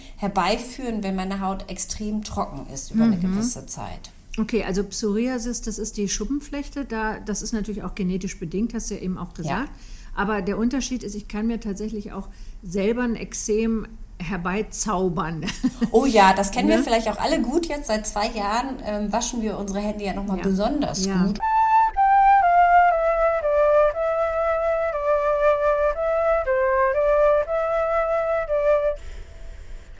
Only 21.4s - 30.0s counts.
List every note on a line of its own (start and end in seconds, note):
21.40 21.90 A5
21.95 22.42 G5
22.42 22.91 F5
22.91 23.41 E5
23.41 23.92 D5
23.93 24.92 E5
24.92 25.93 D5
25.94 26.44 E5
26.46 26.93 C5
26.93 27.44 D5
27.46 28.47 E5
28.47 28.97 D5